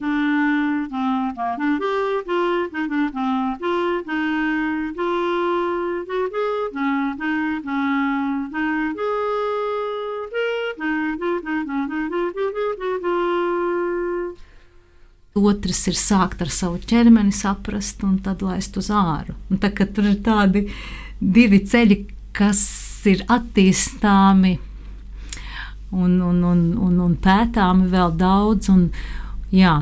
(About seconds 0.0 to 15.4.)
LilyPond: \new Staff \with { instrumentName = "clarinet" } { \time 4/4 \tempo 4 = 134 d'2 c'4 ais8 d'8 | g'4 f'4 dis'8 d'8 c'4 | f'4 dis'2 f'4~ | f'4. fis'8 gis'4 cis'4 |
dis'4 cis'2 dis'4 | gis'2. ais'4 | dis'4 f'8 dis'8 cis'8 dis'8 f'8 g'8 | gis'8 fis'8 f'2. | }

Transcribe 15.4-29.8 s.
otrs ir sākt ar savu ķermeni, saprast un tad laist uz āru. Un tā, tur ir tādi divi ceļi, kas ir attīstāmi un, un, un, un, un pētāmi vēl daudz. Un, jā,